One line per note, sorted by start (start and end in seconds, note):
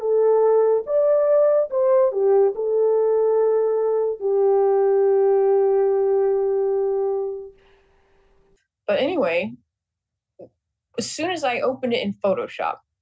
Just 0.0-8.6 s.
0.00 0.83 A4
0.86 1.69 D5
1.70 2.12 C5
2.12 2.53 G4
2.55 4.20 A4
4.20 7.53 G4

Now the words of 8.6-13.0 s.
But anyway, as soon as I opened it in Photoshop,